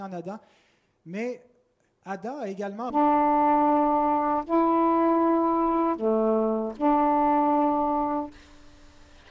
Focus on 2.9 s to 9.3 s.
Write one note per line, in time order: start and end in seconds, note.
2.90 4.44 D4
4.44 5.95 E4
5.95 6.72 A3
6.76 8.30 D4